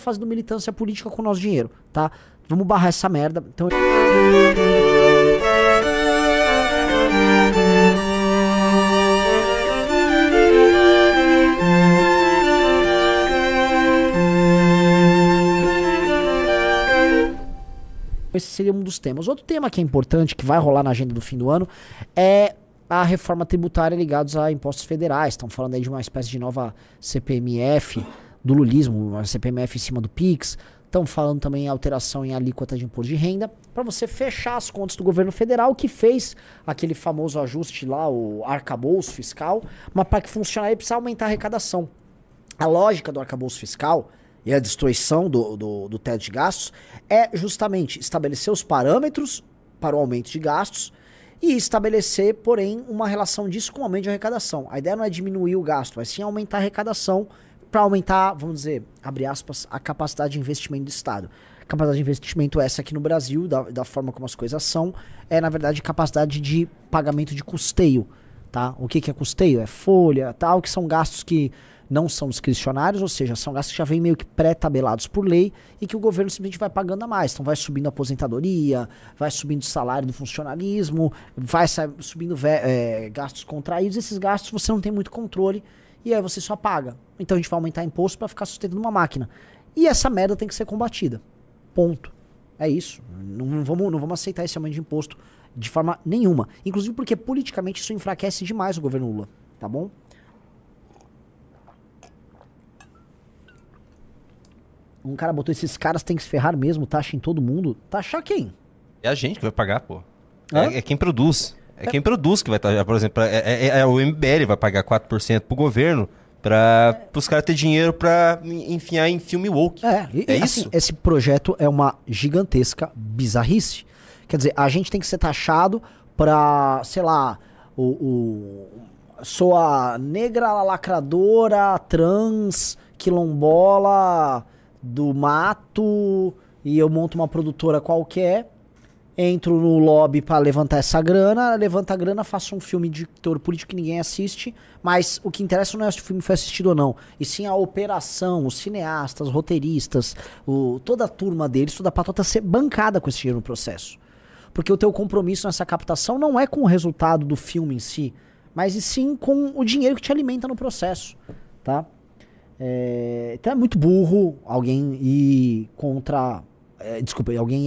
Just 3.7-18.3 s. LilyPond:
<<
  \new Staff \with { instrumentName = "violin" } { \time 4/4 \tempo 4 = 141 b'4. cis''8 d''2 | e''4 fis''2. | g''4 a''4 ais''2~ | ais''2~ ais''8 a''8 g''8 f''8 |
g''2~ g''8 a''4.~ | a''4. g''2~ g''8~ | g''8 a''2.~ a''8~ | a''2 g''2 | }
  \new Staff \with { instrumentName = "violin" } { \time 4/4 fis'4 g'4 a'2 | cis''4 d''2~ d''8 c''8 | ais'4 d''2.~ | d''2.~ d''8 a'8~ |
a'8 d''4 c''2~ c''8~ | c''8 d''2 c''4.~ | c''1~ | c''4 d''2 c''8 ais'8 | }
  \new Staff \with { instrumentName = "viola" } { \time 4/4 d'4. e'8 fis'2 | a'2. d'4~ | d'4 a'4 g'2~ | g'2~ g'8 f'8 e'8 f'8~ |
f'4. e'4 f'4.~ | f'2.~ f'8 e'8~ | e'8 f'2.~ f'8~ | f'2. e'4 | }
  \new Staff \with { instrumentName = "cello" } { \time 4/4 b8 a8 g4 fis8 d4. | a4 d'4. c'8 ais8 a8 | g4 fis4 g2~ | g4 a8 ais8 c'8 d'4. |
c'8 ais4 c'4 f4 f'8 | e'8 d'8 c'8 ais4 c'4.~ | c'8 f2.~ f8 | f'8 e'8 d'8 c'8 ais4 c'4 | }
>>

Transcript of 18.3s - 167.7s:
esse seria um dos temas. Outro tema que é importante, que vai rolar na agenda do fim do ano, é a reforma tributária ligados a impostos federais. Estão falando aí de uma espécie de nova CPMF do lulismo, uma CPMF em cima do PIX. Estão falando também em alteração em alíquota de imposto de renda, para você fechar as contas do governo federal, que fez aquele famoso ajuste lá, o arcabouço fiscal, mas para que funcionar precisa aumentar a arrecadação. A lógica do arcabouço fiscal e a destruição do, do, do teto de gastos é justamente estabelecer os parâmetros para o aumento de gastos e estabelecer, porém, uma relação disso com o aumento de arrecadação. A ideia não é diminuir o gasto, mas sim aumentar a arrecadação para aumentar, vamos dizer, abre aspas, a capacidade de investimento do Estado. Capacidade de investimento essa aqui no Brasil, da, da forma como as coisas são, é na verdade capacidade de pagamento de custeio. Tá? O que, que é custeio? É folha, tal, que são gastos que não são discricionários, ou seja, são gastos que já vêm meio que pré-tabelados por lei e que o governo simplesmente vai pagando a mais. Então vai subindo a aposentadoria, vai subindo o salário do funcionalismo, vai subindo é, gastos contraídos. Esses gastos você não tem muito controle e aí você só paga. Então a gente vai aumentar imposto para ficar sustentando uma máquina. E essa merda tem que ser combatida. Ponto. É isso. Não, não, vamos, não vamos aceitar esse aumento de imposto de forma nenhuma. Inclusive porque politicamente isso enfraquece demais o governo Lula. Tá bom? Um cara botou esses caras têm que se ferrar mesmo, taxa em todo mundo. Taxar quem? É a gente que vai pagar, pô. É, é, quem produz. É quem produz que vai estar, por exemplo, é, é, é, o MBL vai pagar 4% pro governo Pra os caras terem dinheiro pra en- enfiar em filme woke. É, e- É assim, isso? esse projeto é uma gigantesca bizarrice. Quer dizer, a gente tem que ser taxado pra, sei lá, o, o- sou a negra lacradora, trans, quilombola do mato e eu monto uma produtora qualquer, entro no lobby pra levantar essa grana, levanta a grana, faço um filme de teor político que ninguém assiste, mas o que interessa não é se o filme foi assistido ou não, e sim a operação, os cineastas, roteiristas, o, toda a turma deles, toda a patota ser bancada com esse dinheiro no processo. Porque o teu compromisso nessa captação não é com o resultado do filme em si, mas e sim com o dinheiro que te alimenta no processo, tá? É, então é muito burro alguém ir contra. É, desculpa, alguém